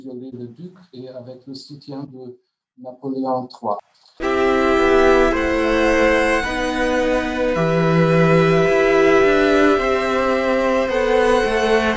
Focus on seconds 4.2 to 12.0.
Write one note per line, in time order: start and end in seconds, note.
4.20 4.77 C4
4.20 6.42 E4
4.20 5.31 G4
4.20 5.33 E5
4.77 5.32 B3
5.31 6.43 A3
5.31 6.42 C5
5.31 7.54 F#5
6.43 7.55 B3
6.43 7.55 D#4
6.43 9.76 B4
7.54 8.67 E3
7.54 10.89 G4
7.54 10.88 E5
8.67 9.23 E4
9.24 9.77 D4
9.77 10.88 C4
9.77 11.96 C5
10.88 11.43 B3
10.88 11.96 A4
10.88 11.96 F#5
11.44 11.96 A3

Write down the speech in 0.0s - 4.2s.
Viollet-le-Duc et avec le soutien de Napoléon III.